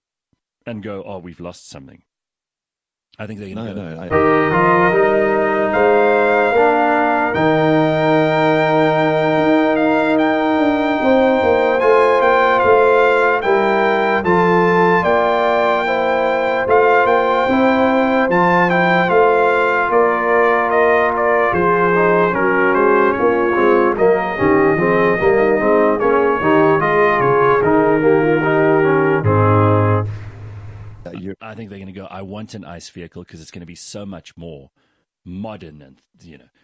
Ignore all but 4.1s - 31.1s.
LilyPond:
<<
  \new Staff \with { instrumentName = "trumpet" } { \time 4/4 \tempo 4 = 74 dis''2 f''2 | g''2. f''8 g''8~ | g''4. gis''8 g''8 f''4 g''8~ | g''8 a''4 g''2 f''8 |
g''4. a''8 g''8 f''4 d''8~ | d''8 dis''8 d''8 c''4 ais'8 c''8 cis''8~ | cis''8 dis''2~ dis''8 cis''4 | dis''8 cis''8 ais'2 gis'4 | }
  \new Staff \with { instrumentName = "horn" } { \time 4/4 ais'2 c''4 ais'4~ | ais'1~ | ais'8 c''2. ais'8~ | ais'8 a'4 d''4 c''4.~ |
c''2.~ c''8 ais'8~ | ais'4. gis'4 fis'4 f'8~ | f'8 ais'8 g'8 gis'8 ais'16 dis'8. gis'8 g'8 | gis'4. g'16 f'16 g'4 dis'4 | }
  \new Staff \with { instrumentName = "trombone" } { \time 4/4 g'8 f'8 dis'2 d'4 | dis'1~ | dis'4. f'2 e'8~ | e'8 f'2 e'4 f'8~ |
f'8 e'4 f'8 e'8 f'4.~ | f'2 dis'8 cis'4. | c'8 ais8 cis'8 c'8 ais8 c'8 cis'8 dis'8 | f'4 dis'8 ais8 dis'8 cis'8 c'4 | }
  \new Staff \with { instrumentName = "tuba" } { \time 4/4 dis8 f8 g4 gis4 ais4 | dis2~ dis8 dis'4. | d'8 c'8 ais8 a8 ais8 a4 g8~ | g8 f4 ais2 a8 |
ais8 c'4 f4 a4 ais8~ | ais4. f4 fis8 gis8 ais8 | gis8 fis8 dis8 f8 g8 gis8 ais8 dis8 | gis8 cis8 dis2 gis,4 | }
>>